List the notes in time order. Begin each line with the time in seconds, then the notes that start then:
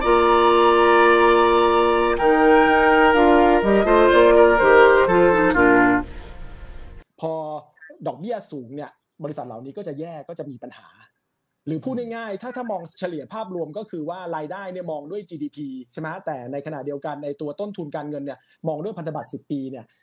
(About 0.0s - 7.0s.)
0.00 A#3 F4 D5 A#5
2.17 D#3 D#4 A#4 G5
2.66 D#4
3.13 D4 F4 F5
3.62 G3 G4 D#5
3.84 A3 F4 C5
4.10 A#3 D5
4.36 A#4
4.58 D#3 G4 C5
5.07 F3 F4 A4
5.32 D#4
5.53 A#2 D4 F4 A#4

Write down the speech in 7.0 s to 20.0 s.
พอดอกเบี้ยสูงเนี่ยบริษัทเหล่านี้ก็จะแย่ก็จะมีปัญหา หรือพูดง่ายๆ ถ้าถ้ามองเฉลี่ยภาพรวมก็คือว่ารายได้เนี่ยมองด้วย GDP ใช่ไหมแต่ในขณะเดียวกันในตัวต้นทุนการเงินเนี่ยมองด้วยพันธบัตร 10 ปีเนี่ย